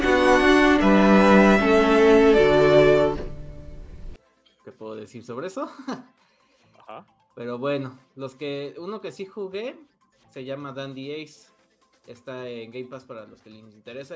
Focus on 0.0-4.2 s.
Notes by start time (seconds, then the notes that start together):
0.00 B3 D4 F#4 F#5
0.40 D4
0.80 G3 B4 E5
1.58 A3 C#4 A4
2.33 D3 F#4 D5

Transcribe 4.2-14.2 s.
¿qué puedo decir sobre eso? Ajá. Pero bueno, los que, uno que sí jugué se llama Dandy Ace. Está en Game Pass para los que les interesa.